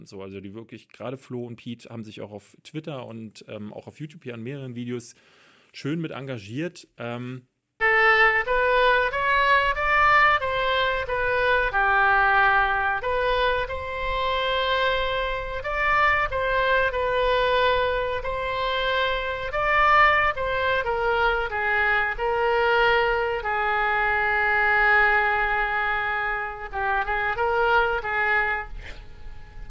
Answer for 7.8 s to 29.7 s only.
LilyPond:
\new Staff \with { instrumentName = "oboe" } { \time 4/4 \tempo 4 = 92 a'4 b'4 cis''4 d''4 | c''4 b'4 g'2 | b'4 c''2. | d''4 c''4 b'2 |
c''2 d''4~ d''16 c''8. | ais'4 gis'4 ais'2 | gis'1~ | gis'4 g'8 gis'8 ais'4 gis'4 | }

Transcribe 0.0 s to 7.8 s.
So, also die wirklich, gerade Flo und Pete haben sich auch auf Twitter und ähm, auch auf YouTube hier an mehreren Videos schön mit engagiert, ähm,